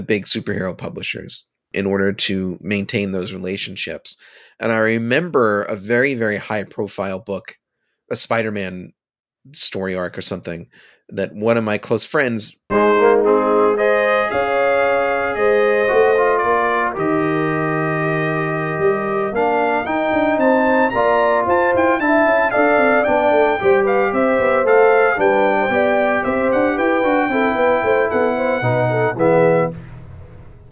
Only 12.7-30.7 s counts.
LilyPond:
<<
  \new Staff \with { instrumentName = "trumpet" } { \time 4/4 \tempo 4 = 113 c''4 gis'4 dis''4 f''4~ | f''4 dis''2 d''4 | dis''1~ | dis''8 f''4 g''4 a''4 ais''8~ |
ais''8 a''8 g''8 a''4 f''4 g''8~ | g''4 f''8 e''4 f''4 g''8~ | g''4. e''8 fis''8 g''4.~ | g''4 fis''2 e''4 | }
  \new Staff \with { instrumentName = "horn" } { \time 4/4 dis'2 c''4 cis''4~ | cis''4 c''2 ais'4~ | ais'1~ | ais'2~ ais'8 c''4 d''8~ |
d''8 c''4 e''4 d''4.~ | d''8 c''8 b'8 c''2 b'8~ | b'16 c''16 d''4 c''4 b'4 a'8 | b'8 c''8 a'8 c''8 b'8 a'8 gis'4 | }
  \new Staff \with { instrumentName = "trombone" } { \time 4/4 gis8 ais8 c'4 gis'2~ | gis'2 fis'8 f'4. | g'1~ | g'8 d'4 dis'2 f'8~ |
f'4. e'4 a'4 d'8~ | d'8 g'2 a'4 d'8~ | d'8 g'2~ g'8 fis'8 e'8~ | e'2 dis'4 b4 | }
  \new Staff \with { instrumentName = "tuba" } { \time 4/4 gis2. cis'4~ | cis'4 gis4 a4 ais4 | dis2.~ dis8 g8~ | g8 ais4 dis'8 d'8 c'4 ais8~ |
ais8 f'8 e'8 d'8 cis'8 d'8 c'8 b8 | a8 g4 c'8 b8 a4 g8~ | g8 b4 c'8 d'8 e'8 d'8 c'8 | b8 a8 b4 b,4 e4 | }
>>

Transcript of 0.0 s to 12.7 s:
big superhero publishers in order to maintain those relationships. And I remember a very, very high profile book, a Spider-Man story arc or something that one of my close friends